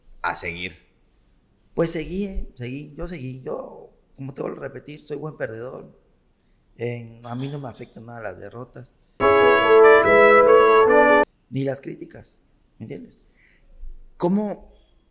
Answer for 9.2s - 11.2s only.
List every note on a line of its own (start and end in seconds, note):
9.20 9.41 C#4
9.20 10.86 E4
9.20 9.61 G#4
9.20 9.82 C#5
9.41 9.61 B3
9.61 10.03 A3
9.61 10.04 A4
9.82 10.03 D5
10.04 10.44 G#3
10.04 10.66 B4
10.04 10.45 E5
10.44 10.85 A3
10.44 10.88 C#5
10.66 11.07 A4
10.85 11.23 B3
10.85 11.23 D4
10.85 11.23 D5
11.07 11.23 G#4